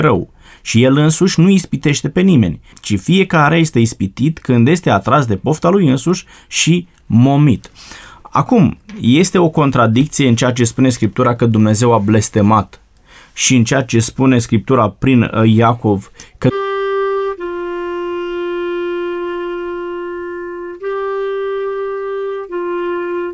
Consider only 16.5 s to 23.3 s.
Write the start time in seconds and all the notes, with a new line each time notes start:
16.50 G4
17.36 F4
20.80 G4
22.48 F4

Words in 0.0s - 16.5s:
rău și el însuși nu ispitește pe nimeni, ci fiecare este ispitit când este atras de pofta lui însuși și momit. Acum, este o contradicție în ceea ce spune Scriptura că Dumnezeu a blestemat și în ceea ce spune Scriptura prin uh, Iacov că